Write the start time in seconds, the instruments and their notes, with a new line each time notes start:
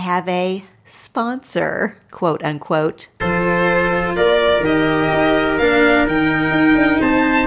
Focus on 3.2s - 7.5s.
3.20 tuba F3, cello F4, trumpet A4, violin C5
4.16 tuba A#3, trumpet A#4, violin D5
4.60 tuba D#3, cello G4, violin D#5
5.12 tuba D#4
5.58 tuba A#3, cello D4, violin F5
6.06 tuba D#3, cello D#4, violin G5
6.51 tuba D#4
6.75 tuba D4
7.00 tuba C4, trumpet C5, violin A5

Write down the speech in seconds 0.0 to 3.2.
have a sponsor, quote unquote,